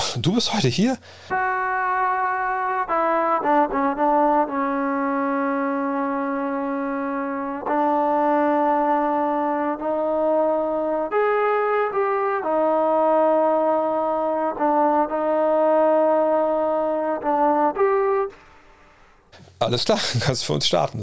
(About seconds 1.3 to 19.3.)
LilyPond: \new Staff \with { instrumentName = "trombone" } { \time 4/4 \tempo 4 = 113 fis'2. e'4 | d'8 cis'8 d'4 cis'2~ | cis'1 | d'1 |
dis'2~ dis'8 gis'4. | g'4 dis'2.~ | dis'4 d'4 dis'2~ | dis'2 d'4 g'4 | }